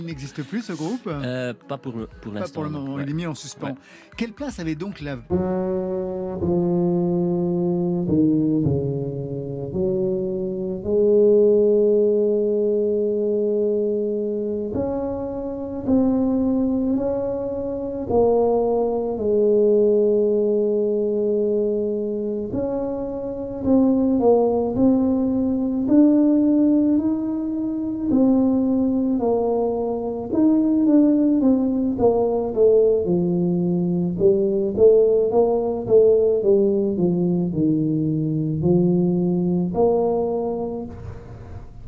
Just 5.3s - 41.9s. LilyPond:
\new Staff \with { instrumentName = "tuba" } { \time 4/4 \tempo 4 = 54 fis4 f4. dis8 cis4 | fis4 gis2.~ | gis8 cis'4 c'4 cis'4 ais8~ | ais8 gis2. cis'8~ |
cis'8 c'8 ais8 c'4 d'4 dis'8~ | dis'8 c'4 ais4 dis'8 d'8 c'8 | ais8 a8 f4 g8 a8 ais8 a8 | g8 f8 dis4 f4 ais4 | }